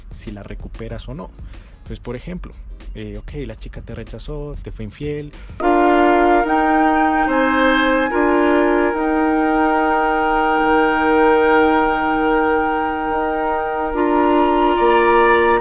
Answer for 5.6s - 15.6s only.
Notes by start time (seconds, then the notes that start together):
5.60 D4 F4 A#4 F5
6.44 D#4 G5
7.26 C4 C5 G#5
8.10 D4 F4 A#4
8.93 D#4 G5
10.62 D#3
13.09 D#4
13.93 D4 F4 A#5
14.76 A#3 D5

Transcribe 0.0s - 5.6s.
si la recuperas o no. Entonces, por ejemplo, eh, ok, la chica te rechazó, te fue infiel,